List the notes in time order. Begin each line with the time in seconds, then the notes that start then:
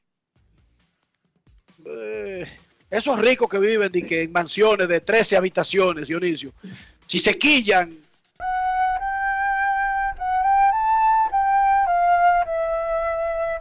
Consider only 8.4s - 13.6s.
8.40 F#5
8.99 G5
10.18 F#5
10.42 G5
10.71 A5
11.31 G5
11.86 F5
12.45 E5